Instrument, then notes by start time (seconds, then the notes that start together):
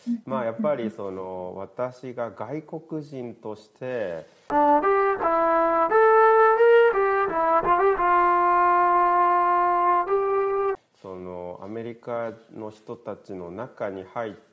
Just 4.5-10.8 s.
trombone
4.50 D4
4.82 G4
5.23 E4
5.90 A4
6.57 A#4
6.93 G4
7.28 E4
7.64 F4
7.79 G4
7.97 F4
10.07 G4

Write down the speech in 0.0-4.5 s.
まあやっぱりその私が外国人として